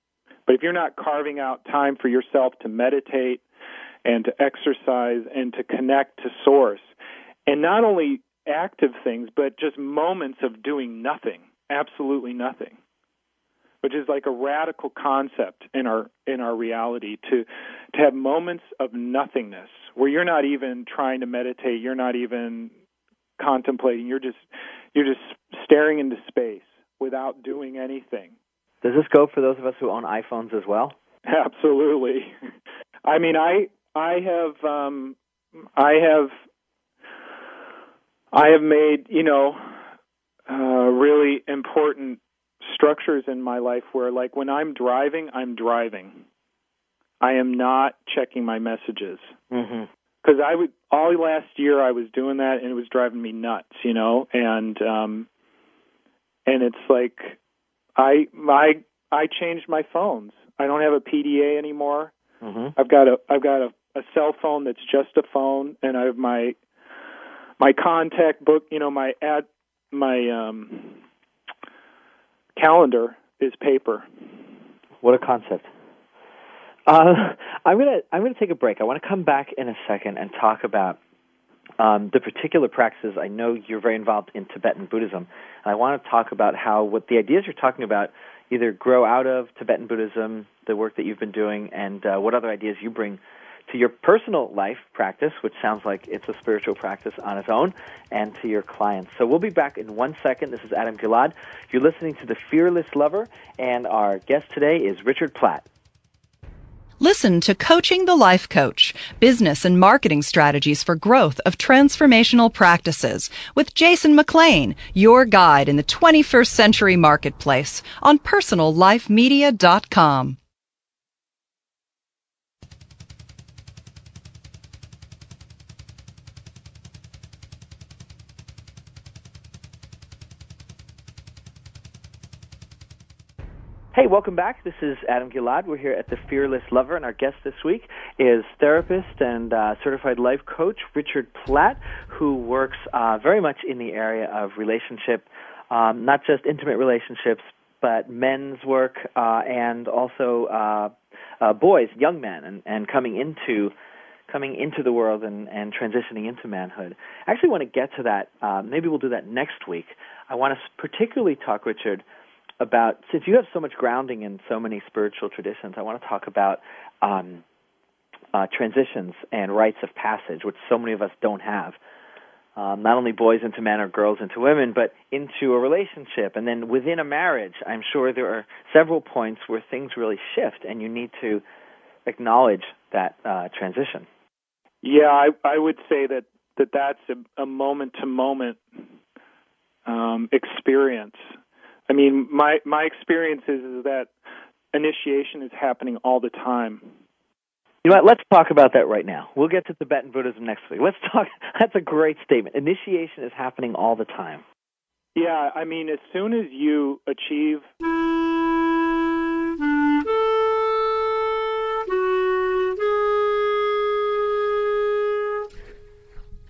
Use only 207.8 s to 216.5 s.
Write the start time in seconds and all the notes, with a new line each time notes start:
207.80 E4
209.57 D4
210.04 A4
211.87 F#4
212.76 G#4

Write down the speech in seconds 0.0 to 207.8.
But if you're not carving out time for yourself to meditate and to exercise and to connect to source, and not only active things, but just moments of doing nothing, absolutely nothing, which is like a radical concept in our in our reality to to have moments of nothingness where you're not even trying to meditate, you're not even contemplating, you're just you're just staring into space without doing anything. Does this go for those of us who own iPhones as well? Absolutely. I mean, I I have um I have I have made, you know, uh really important structures in my life where like when I'm driving, I'm driving. I am not checking my messages Mm-hmm. because I would all last year I was doing that and it was driving me nuts, you know, and um and it's like I I I changed my phones. I don't have a PDA anymore. Mm-hmm. I've got a I've got a, a cell phone that's just a phone and I have my my contact book, you know, my ad my um calendar is paper. What a concept. Uh, I'm gonna I'm gonna take a break. I want to come back in a second and talk about um, the particular practices. I know you're very involved in Tibetan Buddhism, and I want to talk about how what the ideas you're talking about either grow out of Tibetan Buddhism, the work that you've been doing, and uh, what other ideas you bring to your personal life practice, which sounds like it's a spiritual practice on its own, and to your clients. So we'll be back in one second. This is Adam Gilad. You're listening to The Fearless Lover, and our guest today is Richard Platt. Listen to Coaching the Life Coach Business and Marketing Strategies for Growth of Transformational Practices with Jason McLean, your guide in the 21st century marketplace on PersonalLifeMedia.com. Hey, welcome back. This is Adam Gilad. We're here at the Fearless Lover, and our guest this week is therapist and uh, certified life coach Richard Platt, who works uh, very much in the area of relationship, um, not just intimate relationships, but men's work uh, and also uh, uh, boys, young men, and, and coming into coming into the world and, and transitioning into manhood. I actually want to get to that. Uh, maybe we'll do that next week. I want to particularly talk, Richard about since you have so much grounding in so many spiritual traditions, I want to talk about um, uh, transitions and rites of passage, which so many of us don't have. Um, not only boys into men or girls into women, but into a relationship. And then within a marriage, I'm sure there are several points where things really shift, and you need to acknowledge that uh, transition. Yeah, I, I would say that, that that's a moment to moment experience I mean, my my experience is, is that initiation is happening all the time. You know what? Let's talk about that right now. We'll get to Tibetan Buddhism next week. Let's talk. That's a great statement. Initiation is happening all the time. Yeah, I mean, as soon as you achieve